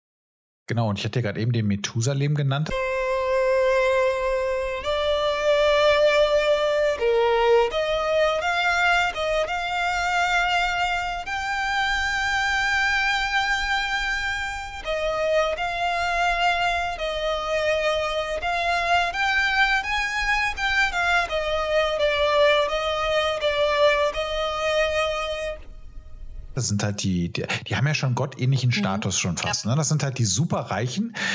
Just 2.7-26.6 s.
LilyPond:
\new Staff \with { instrumentName = "violin" } { \time 4/4 \tempo 4 = 84 c''2. d''4~ | d''2 ais'4 dis''4 | f''4 dis''8 f''2~ f''8 | g''1~ |
g''4 dis''4 f''2 | dis''2 f''4 g''4 | gis''4 g''8 f''8 dis''4 d''4 | dis''4 d''4 dis''2 | }